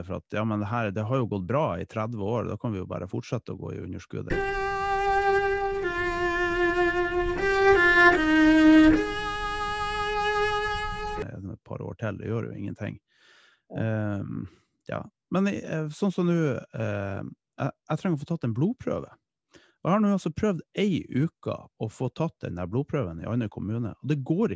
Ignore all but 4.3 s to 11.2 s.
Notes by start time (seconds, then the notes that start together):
4.32 G4
5.83 F4
7.38 G4
7.75 F4
8.15 D#4
8.94 G#4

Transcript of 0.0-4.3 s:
det, for at ja, men det, her, det har jo gått bra i 30 år, da kan vi jo bare fortsette å gå i underskudd